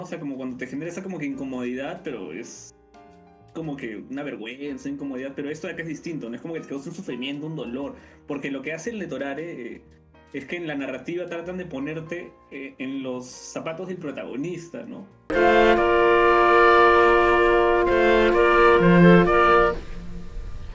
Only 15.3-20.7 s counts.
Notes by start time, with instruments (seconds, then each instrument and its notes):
15.30 cello A3, saxophone F4, clarinet C5, oboe F5
15.76 cello A#3, clarinet A#4, oboe D5
17.85 cello A3, clarinet C5, oboe F5
18.32 cello A#3, clarinet A#4, oboe D5
18.79 cello F3, oboe C5
19.02 clarinet A4
19.25 cello A#3, clarinet A#4, oboe D5